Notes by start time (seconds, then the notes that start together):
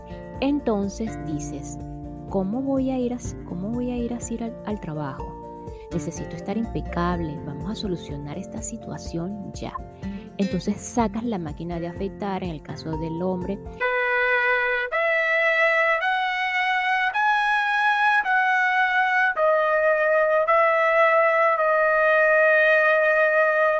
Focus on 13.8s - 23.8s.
13.80 B4
14.91 E5
16.00 F#5
17.13 G#5
18.24 F#5
19.36 D#5
20.46 E5
21.57 D#5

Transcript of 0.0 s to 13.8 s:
Entonces dices, ¿cómo voy a ir, a, cómo voy a ir al, al trabajo? Necesito estar impecable, vamos a solucionar esta situación ya. Entonces sacas la máquina de afeitar, en el caso del hombre,